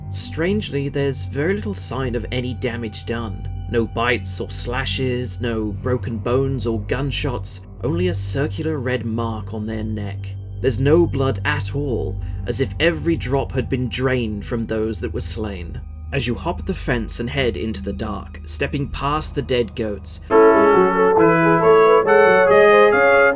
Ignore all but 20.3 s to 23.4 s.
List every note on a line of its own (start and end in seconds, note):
20.30 20.52 A3
20.30 21.15 C#4
20.30 20.72 E4
20.30 21.17 A4
20.54 20.74 G#3
20.72 21.16 F#3
20.72 20.94 F#4
20.95 21.39 A4
21.16 21.60 E3
21.16 22.05 E4
21.16 21.61 B4
21.41 21.59 G#4
21.59 22.04 A3
21.59 21.81 A4
21.59 22.05 C#5
21.84 22.02 B4
22.02 22.25 G#3
22.02 22.46 A4
22.02 22.68 C#5
22.02 22.49 F#5
22.25 22.47 F#3
22.46 22.92 G#3
22.46 23.33 G#4
22.46 22.91 D#5
22.70 22.91 C5
22.91 23.35 C#4
22.91 23.35 C#5
22.91 23.35 F5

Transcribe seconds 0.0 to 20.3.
Strangely, there's very little sign of any damage done. No bites or slashes, no broken bones or gunshots, only a circular red mark on their neck. There's no blood at all, as if every drop had been drained from those that were slain. As you hop the fence and head into the dark, stepping past the dead goats,